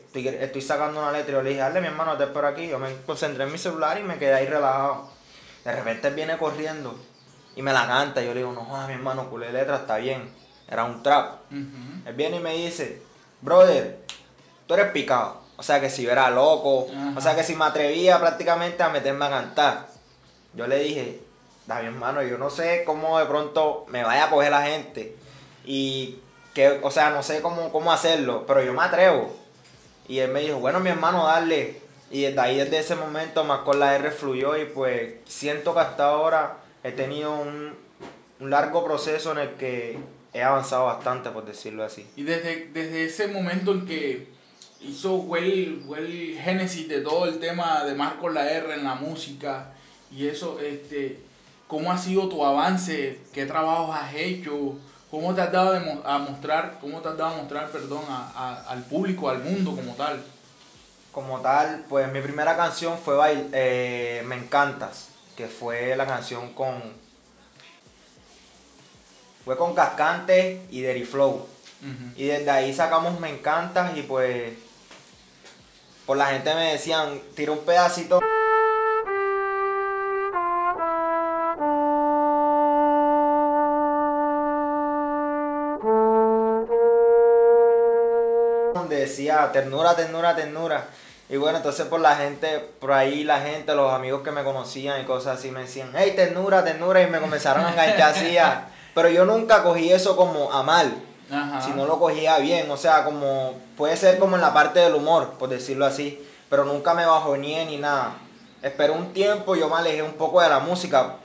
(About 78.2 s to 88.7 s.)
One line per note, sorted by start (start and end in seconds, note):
78.20 79.04 A4
79.06 80.32 G4
80.32 80.75 F4
80.77 81.57 E4
81.57 85.80 D4
85.82 86.66 A3
86.66 88.75 A#3